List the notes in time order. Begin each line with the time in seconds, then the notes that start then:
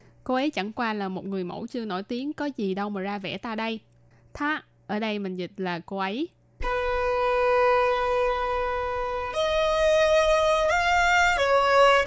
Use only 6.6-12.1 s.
6.62 B4
9.33 D#5
10.69 F5
11.37 C#5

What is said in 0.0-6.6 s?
cô ấy chẳng qua là một người mẫu chưa nổi tiếng, có gì đâu mà ra vẻ ta đây. Tha ở đây mình dịch là cô ấy.